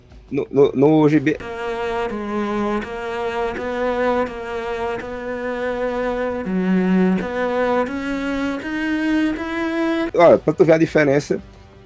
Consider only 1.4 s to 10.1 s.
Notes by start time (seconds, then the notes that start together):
1.40 A#3
2.10 G#3
2.83 A#3
3.57 B3
4.27 A#3
5.00 B3
6.45 F#3
7.21 B3
7.87 C#4
8.62 D#4
9.36 E4